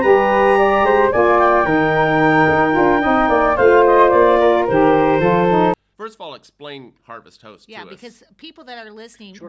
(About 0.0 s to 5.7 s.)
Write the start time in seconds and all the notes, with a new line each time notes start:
0.00 G3 G4 B4 A#5
0.58 D5
0.82 G#3 C5
1.11 A#3 F4 D5 G#5
1.39 G5
1.64 D#3 D#4 A#4
2.49 D#4
2.72 D4 F4
3.00 C4 D#4 D#5
3.28 A#3 D5
3.56 A3 F4 C5 F5
3.86 D#5
4.09 A#3 D5
4.40 A#4
4.67 D#3 G4 C5
5.19 F3 F4 A4
5.49 D#4